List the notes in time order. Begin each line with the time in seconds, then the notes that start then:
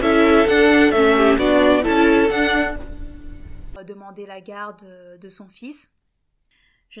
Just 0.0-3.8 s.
0.00 C#4 E4 A4 E5
0.47 D4 F#5
0.91 A3 C#4 E5
1.16 G4
1.38 B3 D4 F#4 D5
1.82 C#4 E4 A4 A5
2.30 D4 F#5